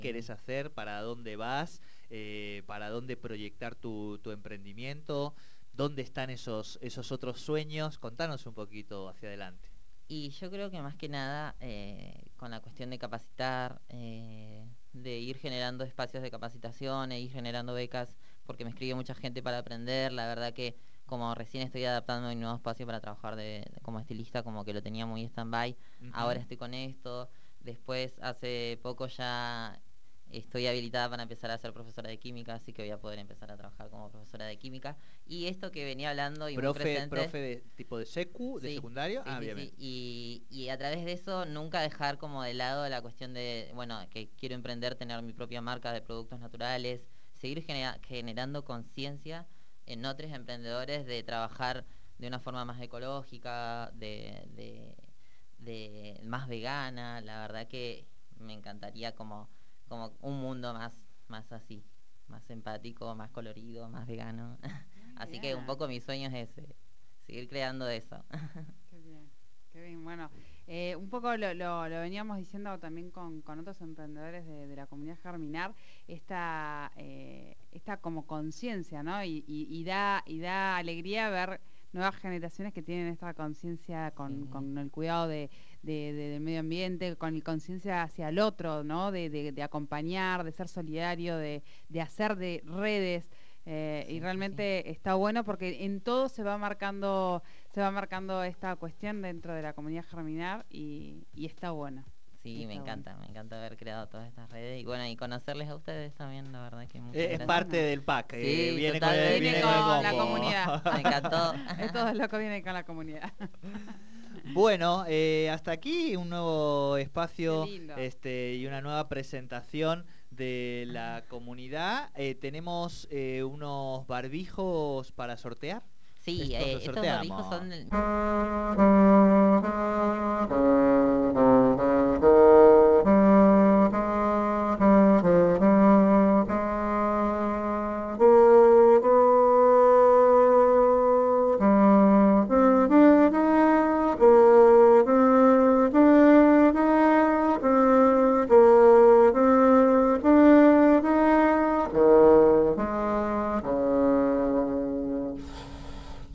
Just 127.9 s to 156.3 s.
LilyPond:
\new Staff \with { instrumentName = "bassoon" } { \time 4/4 \tempo 4 = 70 gis4 g4 gis4 cis4 | c8 cis8 dis4 g4 gis4 | g8 f8 g4 gis2 | ais4 b2. |
g4 c'8 d'8 dis'4 ais4 | c'4 d'4 dis'4 c'4 | ais4 c'4 d'4 dis'4 | dis4 gis4 cis2 | }